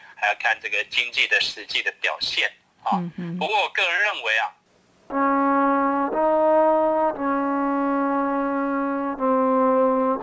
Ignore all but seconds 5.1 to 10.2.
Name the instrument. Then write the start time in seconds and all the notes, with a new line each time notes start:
trombone
5.10 C#4
6.13 D#4
7.14 C#4
9.17 C4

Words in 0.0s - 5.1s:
还要看这个经济的实际的表现，啊，不过我个人认为啊。